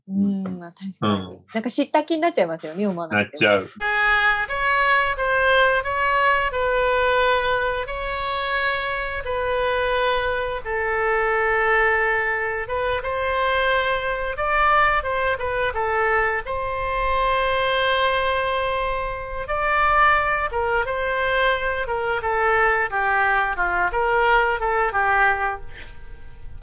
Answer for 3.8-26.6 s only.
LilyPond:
\new Staff \with { instrumentName = "oboe" } { \time 4/4 \tempo 4 = 88 gis'4 cis''4 c''4 cis''4 | b'2 cis''2 | b'2 a'2~ | a'4 b'8 c''2 d''8~ |
d''8 c''8 b'8 a'4 c''4.~ | c''2. d''4~ | d''8 ais'8 c''4. ais'8 a'4 | g'4 f'8 ais'4 a'8 g'4 | }